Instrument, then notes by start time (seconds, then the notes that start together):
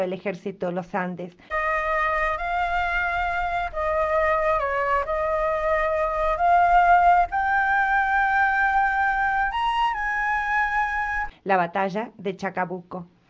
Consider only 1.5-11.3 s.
flute
1.50 D#5
2.37 F5
3.72 D#5
4.59 C#5
5.05 D#5
6.37 F5
7.30 G5
9.51 A#5
9.93 G#5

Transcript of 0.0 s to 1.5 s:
del ejército de los Andes,